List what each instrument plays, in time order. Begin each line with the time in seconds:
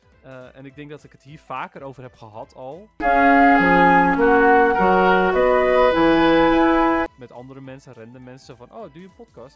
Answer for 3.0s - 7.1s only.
3.00 clarinet C#4, bassoon C#4, oboe G#4, flute F5
3.56 bassoon F3, flute G#5
4.16 bassoon A#3, oboe F#4, flute F#5
4.74 bassoon F#3, clarinet F#4, oboe A#4
5.33 bassoon B3, oboe B4, flute D#5
5.91 bassoon E3, clarinet E4, flute G#5
6.50 bassoon E4